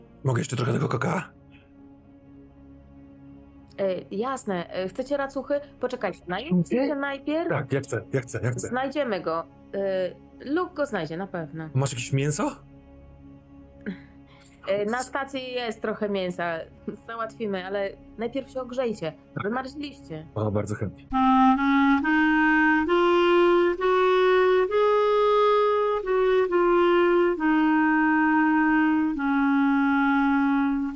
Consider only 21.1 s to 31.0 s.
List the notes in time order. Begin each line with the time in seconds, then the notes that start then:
21.12 C4
21.56 C#4
22.01 D#4
22.86 F4
23.77 F#4
24.67 G#4
26.03 F#4
26.48 F4
27.36 D#4
29.14 C#4